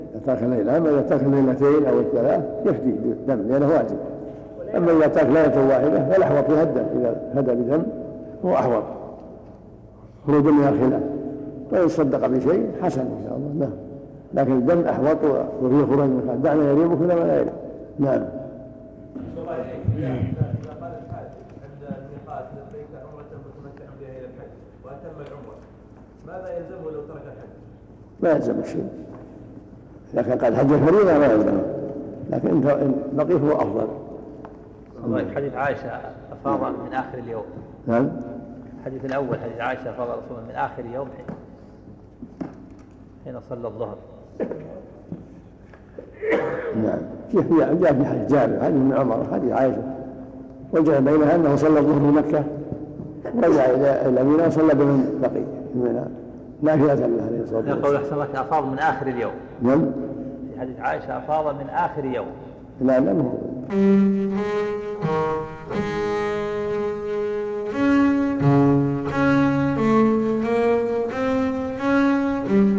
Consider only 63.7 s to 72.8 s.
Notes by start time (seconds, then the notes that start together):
63.70 G3
64.36 G#3
65.03 D#3
65.73 G#3
67.72 C#4
68.40 C#3
69.11 C#4
69.76 A3
70.43 A#3
71.11 C4
71.78 C#4
72.47 G3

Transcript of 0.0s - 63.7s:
ترك الليلة أما إذا ترك الليلتين أو الثلاث يفتي بالدم لأنه واجب. أما إذا ترك ليلة واحدة فالأحوط فيها الدم إذا هدى بدم هو أحوط. خروج من الخلاف وإن صدق بشيء حسن إن شاء الله. نعم. لكن الدم أحوط وفيه خروج من الخلاف دعنا يريبك إلى ما لا يريب نعم. إذا قال الحاج عند الميقات لبيك عمرة متمتع بها إلى الحج وأتم العمرة ماذا يلزمه لو ترك الحج؟ ما يلزم شيء إذا كان قال حج الفريضة ما يلزمه لكن إن بقي هو أفضل. حديث عائشة أفاض من آخر اليوم. نعم. الحديث الأول حديث عائشة أفاض رسول من آخر يوم حين صلى الظهر. نعم. في جاء في حديث جابر حديث ابن عمر حديث عائشة. وجاء بينها أنه صلى الظهر في مكة. ورجع إلى إلى منى وصلى بمن بقي في منى نافله له عليه الصلاة والسلام. يقول أحسن لك أفاض من آخر اليوم. نعم. في حديث عائشة أفاض من آخر يوم. لا لا